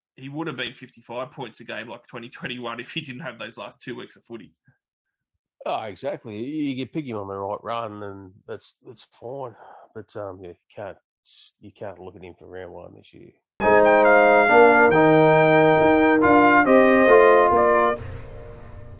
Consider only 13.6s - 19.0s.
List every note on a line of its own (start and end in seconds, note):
13.60 14.48 G#3
13.60 14.47 D#4
13.60 14.48 C5
13.60 13.82 G#5
13.84 14.04 G5
14.04 14.90 F5
14.47 14.88 A#3
14.47 14.91 D4
14.47 16.63 A#4
14.88 15.75 D#3
14.88 16.21 D#4
14.88 16.21 G5
15.80 16.23 D#4
16.21 16.65 D4
16.21 16.64 F4
16.21 16.65 F5
16.63 17.06 C4
16.63 17.08 G4
16.63 17.50 C5
16.63 17.52 D#5
17.06 17.50 A3
17.06 17.95 F4
17.50 17.94 A#3
17.50 17.97 A#4
17.50 17.99 D5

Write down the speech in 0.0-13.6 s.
he would have been 55 points a game like 2021 if he didn't have those last two weeks of footy. Oh, exactly. You get pick him on the right run, and that's that's fine. But um, yeah, you can't you can't look at him for round one this year,